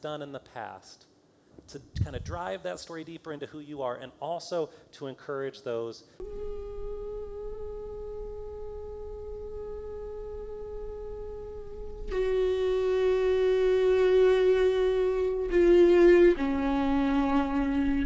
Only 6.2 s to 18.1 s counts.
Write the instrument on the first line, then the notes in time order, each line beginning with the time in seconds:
viola
6.20 G#4
12.11 F#4
15.50 F4
16.37 C#4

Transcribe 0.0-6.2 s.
done in the past, to kind of drive that story deeper into who you are, and also to encourage those